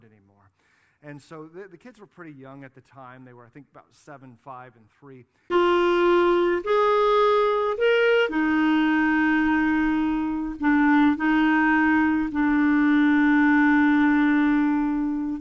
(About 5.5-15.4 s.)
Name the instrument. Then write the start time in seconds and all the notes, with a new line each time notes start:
clarinet
5.50 F4
6.63 G#4
7.77 A#4
8.29 D#4
10.60 D4
11.16 D#4
12.31 D4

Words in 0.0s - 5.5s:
anymore and so the, the kids were pretty young at the time they were i think about seven five and three